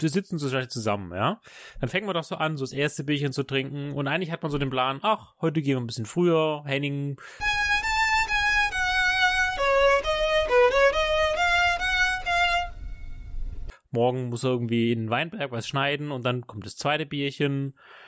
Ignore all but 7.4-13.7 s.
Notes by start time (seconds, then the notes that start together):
7.40 G#5
7.83 A5
8.28 G#5
8.71 F#5
9.57 C#5
10.04 D#5
10.49 B4
10.71 C#5
10.92 D#5
11.36 F5
11.78 F#5
12.25 F5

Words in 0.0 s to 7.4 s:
wir sitzen so zusammen, ja, dann fängt man doch so an, so das erste Bierchen zu trinken und eigentlich hat man so den Plan, ach, heute gehen wir ein bisschen früher, Henning,